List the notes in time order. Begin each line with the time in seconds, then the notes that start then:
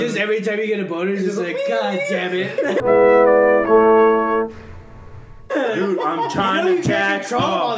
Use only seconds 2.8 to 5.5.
2.80 G#3 B3 E4 E5
3.26 D5
3.65 A3 C#5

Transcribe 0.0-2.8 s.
just every time you get a boner, it's just like, God damn it.